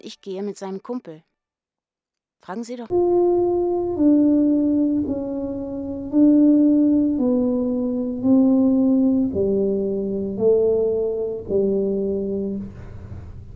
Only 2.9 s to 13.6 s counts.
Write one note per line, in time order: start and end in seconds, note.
2.90 3.96 F4
3.96 5.03 D4
5.06 6.11 C#4
6.11 7.18 D4
7.18 8.22 B3
8.22 9.29 C4
9.33 10.37 G3
10.37 11.44 A3
11.49 12.56 G3